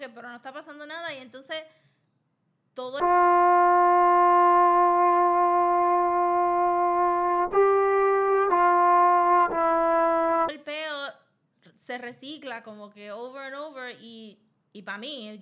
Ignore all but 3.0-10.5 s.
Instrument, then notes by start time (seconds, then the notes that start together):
trombone
3.00 F4
7.52 G4
8.50 F4
9.51 E4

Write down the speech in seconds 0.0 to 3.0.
que, pero no está pasando nada, y entonces todo